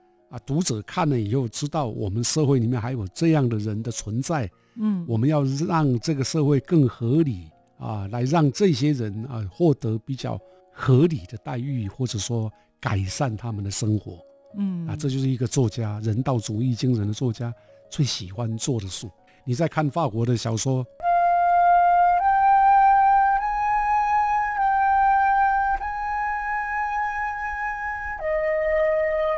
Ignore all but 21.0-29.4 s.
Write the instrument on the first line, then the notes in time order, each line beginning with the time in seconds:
flute
21.00 F5
22.19 G5
23.38 G#5
24.57 G5
25.79 G#5
28.19 D#5